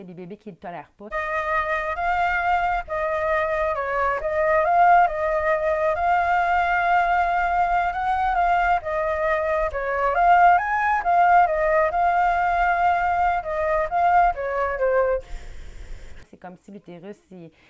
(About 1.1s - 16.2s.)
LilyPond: \new Staff \with { instrumentName = "flute" } { \time 4/4 \tempo 4 = 136 dis''2 f''2 | dis''2 cis''4 dis''4 | f''4 dis''2 f''4~ | f''2.~ f''8 fis''8~ |
fis''8 f''4 dis''2 cis''8~ | cis''8 f''4 gis''4 f''4 dis''8~ | dis''8 f''2.~ f''8 | dis''4 f''4 cis''4 c''4 | }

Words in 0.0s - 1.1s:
Il y a des bébés qui ne le tolèrent pas.